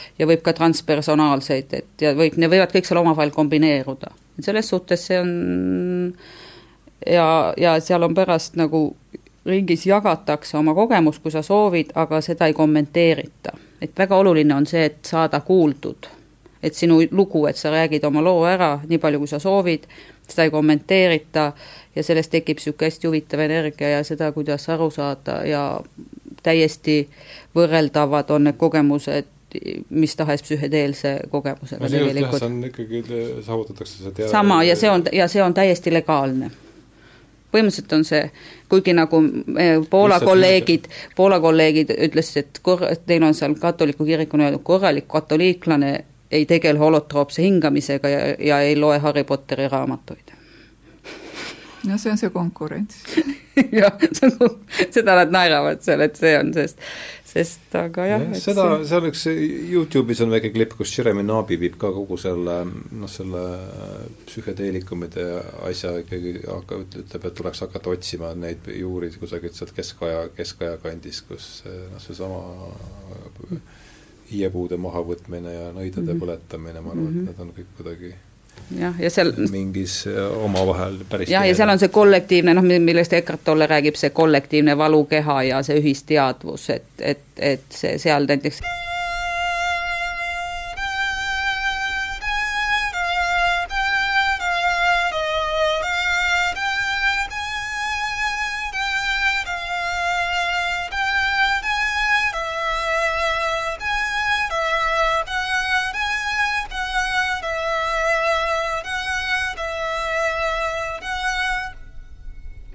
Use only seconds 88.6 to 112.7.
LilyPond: \new Staff \with { instrumentName = "violin" } { \time 4/4 \tempo 4 = 83 f''2. g''4~ | g''4 gis''4 f''4 g''4 | f''4 dis''4 f''4 g''4 | gis''2 g''4 f''4~ |
f''4 g''4 gis''4 e''4~ | e''4 gis''4 e''4 fis''4 | gis''4 fis''4 e''2 | fis''4 e''2 fis''4 | }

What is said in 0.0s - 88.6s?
ja võib ka transpersonaalseid, et ja võib, need võivad kõik seal omavahel kombineeruda. selles suhtes see on ja, ja seal on pärast nagu ringis jagatakse oma kogemust, kui sa soovid, aga seda ei kommenteerita. et väga oluline on see, et saada kuuldud. et sinu lugu, et sa räägid oma loo ära nii palju, kui sa soovid, seda ei kommenteerita ja sellest tekib niisugune hästi huvitav energia ja seda, kuidas aru saada ja täiesti võrreldavad on need kogemused mis tahes psühhedeelse kogemusega no, tegelikult. see on ikkagi, saavutatakse see teada. sama ja see on, ja see on täiesti legaalne põhimõtteliselt on see, kuigi nagu eh, Poola kolleegid, Poola kolleegid ütlesid, et kor-, et neil on seal katoliku kirikuna öeldud, korralik katoliiklane ei tegele holotroopse hingamisega ja, ja ei loe Harry Potteri raamatuid. no see on see konkurents jah, on, seda nad naeravad seal, et see on, sest sest aga jah ja,. seda, see on üks, Youtube'is on väike klipp, kus Jeremy Nabi viib ka kogu selle noh, selle psühhedeelikumide asja ikkagi hakkab, ütleb, et tuleks hakata otsima neid juuri kusagilt sealt keskaja, keskaja kandis, kus noh, seesama hiiepuude mahavõtmine ja nõidade mm -hmm. põletamine, ma arvan mm, -hmm. et mhm. need on kõik kuidagi jah, ja seal mingis äh, omavahel päris jah, ja seal on see kollektiivne, noh, millest Eckart Tolle räägib, see kollektiivne valukeha ja see ühisteadvus, et, et, et see seal näiteks